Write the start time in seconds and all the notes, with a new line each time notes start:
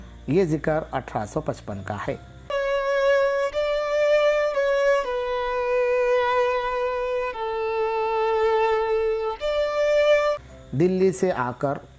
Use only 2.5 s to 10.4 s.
2.50 C#5
3.53 D5
4.53 C#5
5.04 B4
7.33 A4
9.40 D5